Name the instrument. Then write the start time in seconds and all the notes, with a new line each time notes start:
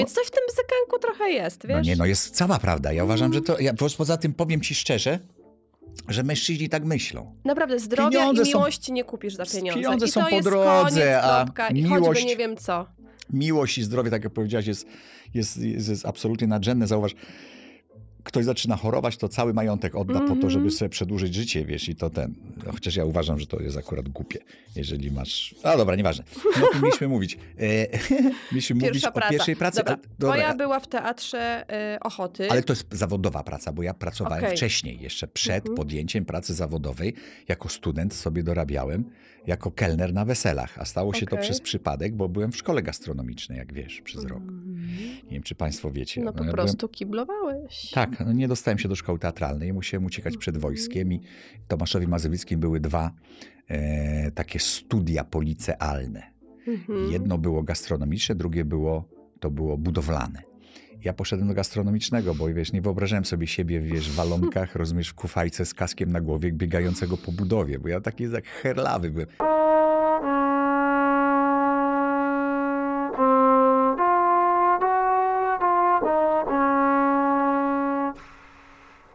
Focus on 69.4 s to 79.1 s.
trombone
69.40 D#4
70.21 C#4
73.17 C4
73.97 F4
74.80 F#4
75.60 F4
76.04 D#4
76.48 C#4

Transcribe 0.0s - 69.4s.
Więc coś w tym bzykanku trochę jest, wiesz? No nie, no jest cała prawda. Ja uważam, że to... Ja, po- poza tym powiem ci szczerze, że mężczyźni tak myślą. Naprawdę, zdrowia Pieniądze i są- miłości nie kupisz za pieniądze. Pieniądze I są po drodze, a kropka, i miłość- choćby nie wiem co. Miłość i zdrowie, tak jak powiedziałaś, jest, jest, jest, jest absolutnie nadrzędne. Zauważ, ktoś zaczyna chorować, to cały majątek odda po to, Mhm. żeby sobie przedłużyć życie, wiesz, i to ten. No, Chociaż ja uważam, że to jest akurat głupie, jeżeli masz. A dobra, nieważne. No, o tym mieliśmy mówić. E, mieliśmy mówić Pierwsza o praca. pierwszej pracy. Dobra, ale- dobra, twoja była w teatrze y, Ochoty. ale to jest zawodowa praca, bo ja pracowałem Okej. wcześniej, jeszcze przed Mhm. podjęciem pracy zawodowej. Jako student sobie dorabiałem jako kelner na weselach, a stało się to Okej. przez przypadek, bo byłem w szkole gastronomicznej, jak wiesz, przez rok. Mhm. Nie wiem, czy państwo wiecie. No po ja prostu kiblowałeś. tak, no nie dostałem się do szkoły teatralnej, musiałem uciekać przed wojskiem i Tomaszowi Mazowieckim były dwa e, takie studia policealne. Mhm. Jedno było gastronomiczne, drugie było, to było budowlane. Ja poszedłem do gastronomicznego, bo wiesz, nie wyobrażałem sobie siebie, wiesz, w walonkach, rozumiesz, w kufajce z kaskiem na głowie, biegającego po budowie, bo ja taki jak herlawy byłem.